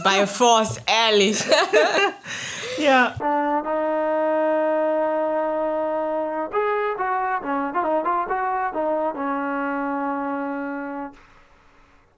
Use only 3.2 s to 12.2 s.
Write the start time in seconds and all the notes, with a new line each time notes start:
3.20 D4
3.64 D#4
6.52 G#4
6.97 F#4
7.42 C#4
7.73 F4
7.83 D#4
8.04 F4
8.29 F#4
8.73 D#4
9.15 C#4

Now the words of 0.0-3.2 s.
By force, ehrlich. ja.